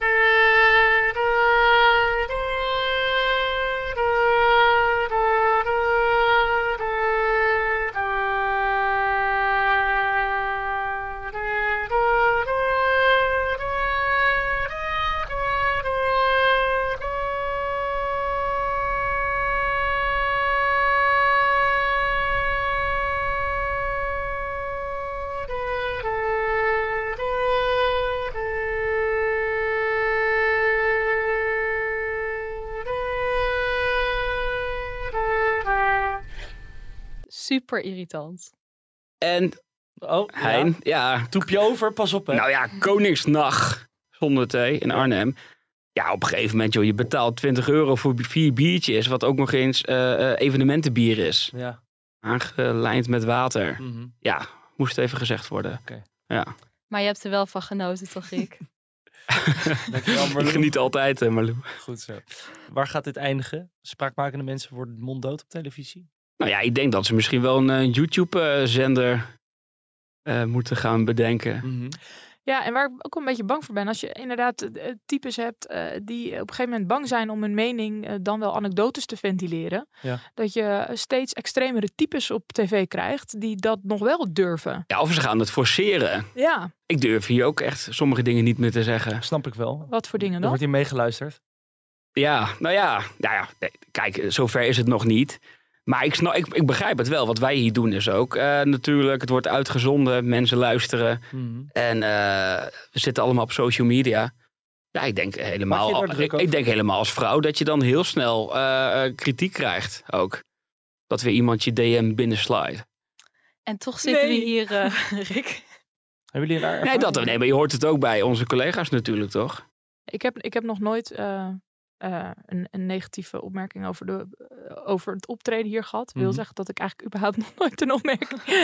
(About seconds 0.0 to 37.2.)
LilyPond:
\new Staff \with { instrumentName = "oboe" } { \time 4/4 \tempo 4 = 53 a'4 ais'4 c''4. ais'8~ | ais'8 a'8 ais'4 a'4 g'4~ | g'2 gis'8 ais'8 c''4 | cis''4 dis''8 cis''8 c''4 cis''4~ |
cis''1~ | cis''2~ cis''8 b'8 a'4 | b'4 a'2.~ | a'4 b'2 a'8 g'8 | }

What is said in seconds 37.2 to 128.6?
Super irritant. En Oh, Hein, ja. Toep je over, pas op hè. Nou ja, Koningsnacht zonder thee in Arnhem. Ja, op een gegeven moment, joh, je betaalt 20 euro voor vier biertjes, wat ook nog eens eh, eh, evenementenbier is. Ja. Aangelijnd met water. Mhm. Ja, moest even gezegd worden. Ja. Maar je hebt er wel van genoten, toch, Rick? Dankjewel, Ik Marlou. geniet altijd, eh, Marlou. Goed zo. Waar gaat dit eindigen? Spraakmakende mensen worden monddood op televisie? Nou ja, ik denk dat ze misschien wel een eh, YouTube-zender eh, moeten gaan bedenken. Mhm. Ja, en waar ik ook een beetje bang voor ben, als je inderdaad eh, types hebt eh, die op een gegeven moment bang zijn om hun mening dan wel anekdotes te ventileren, Ja. dat je steeds extremere types op tv krijgt die dat nog wel durven. Ja, of ze gaan het forceren. Ja, Ik durf hier ook echt sommige dingen niet meer te zeggen. Snap ik wel. wat voor dingen Er dan? wordt hier meegeluisterd. Ja, nou ja, nou ja nee, kijk, zover is het nog niet. Maar ik, snap, ik, ik begrijp het wel. Wat wij hier doen is ook eh, natuurlijk, het wordt uitgezonden, mensen luisteren. Mhm. En eh, we zitten allemaal op social media. Ja, ik denk helemaal, ik, denk helemaal als vrouw dat je dan heel snel eh, kritiek krijgt ook. Dat weer iemand je DM binnenslide. En toch zitten Nee. we hier, eh, Rick. Hebben jullie daar Nee, dat, nee, maar je hoort het ook bij onze collega's natuurlijk, toch? Ik heb, ik heb nog nooit eh, eh, een, een negatieve opmerking over, de, eh, over het optreden hier gehad. wil Mhm. zeggen dat ik eigenlijk überhaupt nog nooit een opmerking